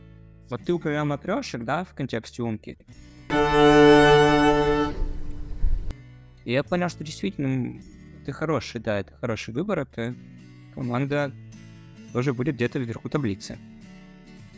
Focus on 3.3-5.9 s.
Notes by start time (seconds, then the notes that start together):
3.30 D3 D4 A4 F#5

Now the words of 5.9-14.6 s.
И я понял, что действительно ты хороший, да, это хороший выбор, это команда тоже будет где-то вверху таблицы.